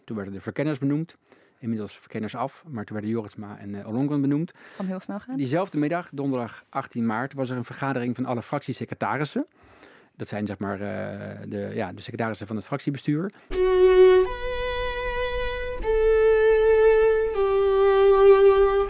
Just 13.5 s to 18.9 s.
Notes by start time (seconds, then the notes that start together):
13.52 F#4
14.25 B4
15.83 A4
17.34 G4